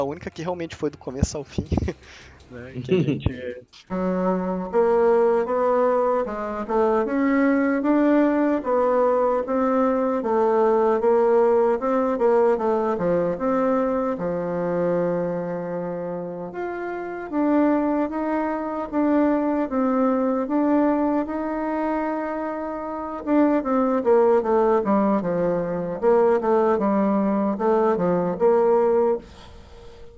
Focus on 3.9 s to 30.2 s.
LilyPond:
\new Staff \with { instrumentName = "bassoon" } { \time 4/4 \tempo 4 = 76 fis4 ais4 b4 gis8 a8 | cis'4 d'4 b4 c'4 | a4 ais4 c'8 ais8 a8 f8 | c'4 f2. |
f'4 d'4 dis'4 d'4 | c'4 d'4 dis'2~ | dis'8 d'8 c'8 ais8 a8 g8 f4 | ais8 a8 g4 a8 f8 ais4 | }